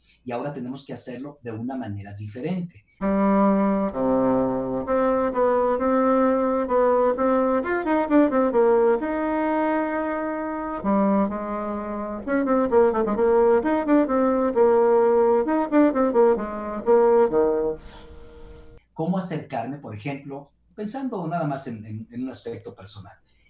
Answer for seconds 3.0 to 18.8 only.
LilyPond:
\new Staff \with { instrumentName = "bassoon" } { \time 4/4 \tempo 4 = 130 g2 c2 | c'4 b4 c'2 | b4 c'4 f'8 dis'8 d'8 c'8 | ais4 dis'2.~ |
dis'4 g4 gis2 | cis'8 c'8 ais8 a16 gis16 ais4 dis'8 d'8 | c'4 ais2 dis'8 d'8 | c'8 ais8 gis4 ais4 dis4 | }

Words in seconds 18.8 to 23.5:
¿Cómo acercarme, por ejemplo, pensando nada más en un aspecto personal?